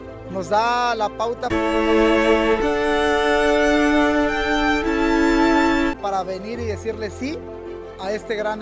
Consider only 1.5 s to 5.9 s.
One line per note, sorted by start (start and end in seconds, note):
1.50 2.59 A3
1.50 2.58 E4
1.50 5.93 A4
1.50 2.59 C#5
2.61 4.83 D4
2.61 4.82 D4
2.61 4.27 F#5
4.27 4.83 G5
4.82 5.93 C#4
4.82 5.93 E4
4.82 5.93 A5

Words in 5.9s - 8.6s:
para venir y decirle sí a este gran